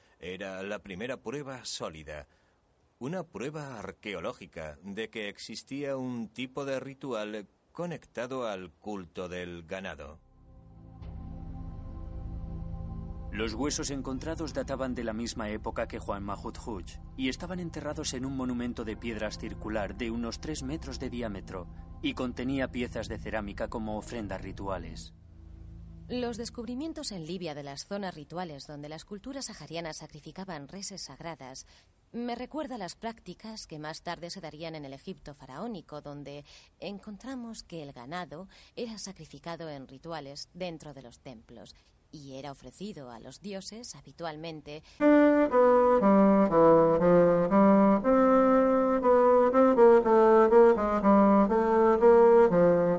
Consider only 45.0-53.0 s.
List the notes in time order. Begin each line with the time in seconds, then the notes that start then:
45.00 D4
45.50 B3
46.00 G3
46.49 E3
46.99 F3
47.49 G3
48.03 C4
49.01 B3
49.52 C4
49.75 A#3
50.04 A3
50.49 A#3
50.76 G#3
51.01 G3
51.48 A3
51.99 A#3
52.49 F3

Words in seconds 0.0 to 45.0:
Era la primera prueba sólida, una prueba arqueológica de que existía un tipo de ritual conectado al culto del ganado. Los huesos encontrados databan de la misma época que Juan Mahudhuch y estaban enterrados en un monumento de piedras circular de unos tres metros de diámetro y contenía piezas de cerámica como ofrendas rituales. Los descubrimientos en Libia de las zonas rituales donde las culturas saharianas sacrificaban reses sagradas me recuerda las prácticas que más tarde se darían en el Egipto faraónico, donde encontramos que el ganado era sacrificado en rituales dentro de los templos y era ofrecido a los dioses habitualmente